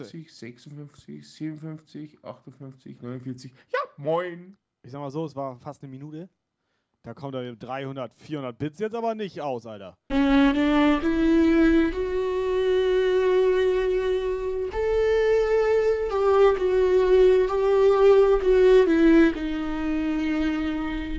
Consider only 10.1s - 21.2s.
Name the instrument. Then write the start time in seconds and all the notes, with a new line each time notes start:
viola
10.10 C#4
10.54 D4
11.01 E4
11.92 F#4
14.72 A4
16.10 G4
16.57 F#4
17.48 G4
18.41 F#4
18.86 E4
19.34 D#4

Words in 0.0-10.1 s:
55, 56, 57, 58, 49. Ja, moin! Ich sag mal so, es war fast eine Minute. Da kommt er mit 300, 400 Bits jetzt aber nicht aus, Alter.